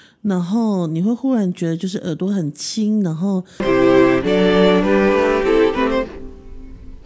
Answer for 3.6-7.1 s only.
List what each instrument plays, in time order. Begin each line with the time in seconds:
3.60 cello C3, viola E4, violin G4 C5
4.22 cello F#3, viola D4, violin A4 D5
4.82 cello G3, violin G4 B4
5.12 cello A3
5.42 cello C4, viola E4, violin A4
5.73 cello A3, viola C4, violin B4
5.90 violin C5